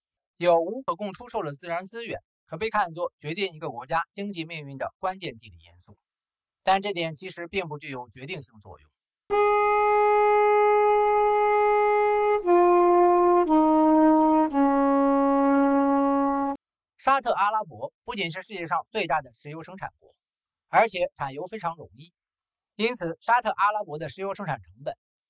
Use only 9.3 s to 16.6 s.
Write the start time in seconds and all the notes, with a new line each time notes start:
9.30 G#4
12.42 F4
13.45 D#4
14.47 C#4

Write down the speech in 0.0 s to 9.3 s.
有无可供出售的自然资源可被看作决定一个国家经济命运的关键地理因素，但这点其实并不具有决定性作用。